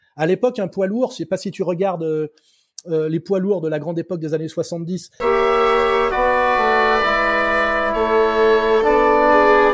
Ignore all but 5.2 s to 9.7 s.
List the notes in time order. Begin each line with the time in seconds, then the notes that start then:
5.20 A#3 G4 C#5 E5
6.10 B3 F#4 B4 D5
6.57 A3
7.03 G#3 E4
7.92 A3 A4 C#5
8.82 B3 D4 D5
9.30 G#4